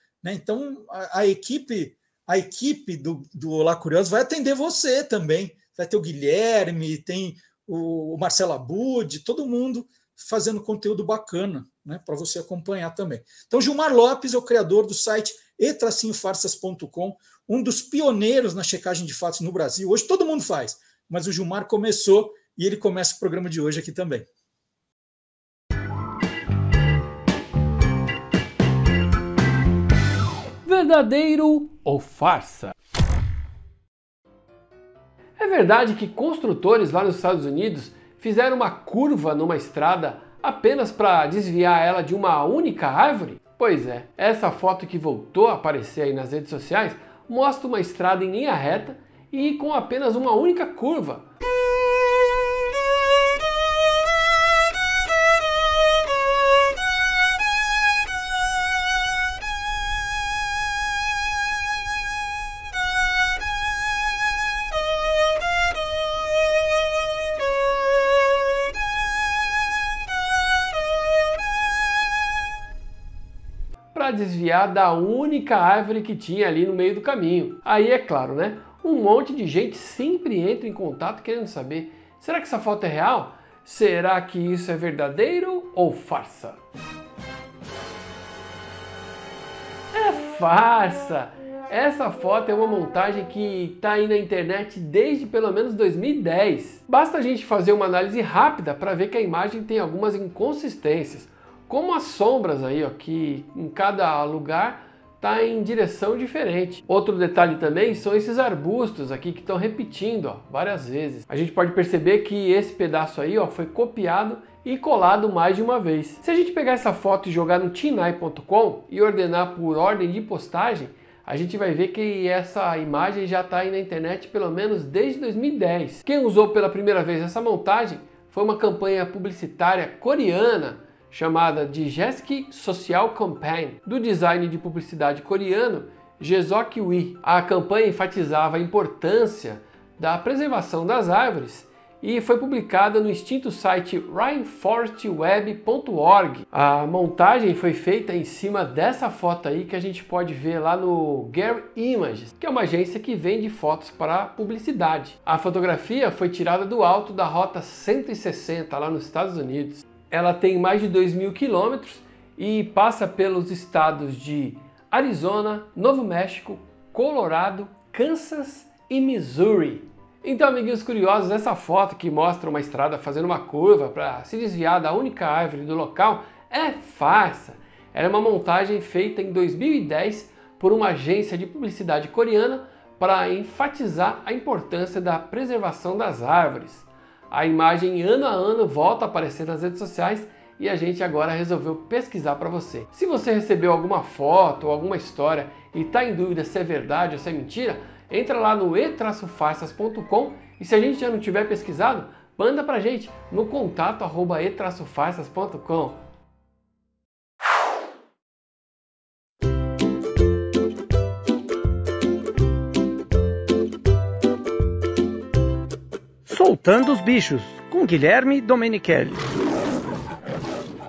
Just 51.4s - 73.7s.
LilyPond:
\new Staff \with { instrumentName = "violin" } { \time 4/4 \tempo 4 = 90 b'2 cis''4 dis''4 | e''4 fis''8 e''8 dis''4 cis''4 | fis''4 gis''4 fis''2 | gis''1~ |
gis''4 fis''4 gis''2 | dis''4 f''8 dis''2~ dis''8 | cis''2 gis''2 | fis''4 dis''4 gis''2 | }